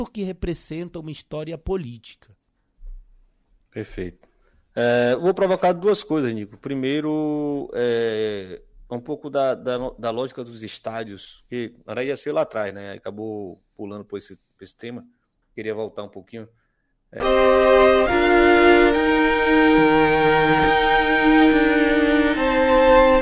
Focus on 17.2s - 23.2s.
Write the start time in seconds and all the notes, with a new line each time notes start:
17.20 C4 G4 C5 D#5
18.06 D4 F4 A#4 F5
18.92 D#4 G5
19.77 D#3
20.65 D#4
21.51 D4
22.35 C4 C5 A5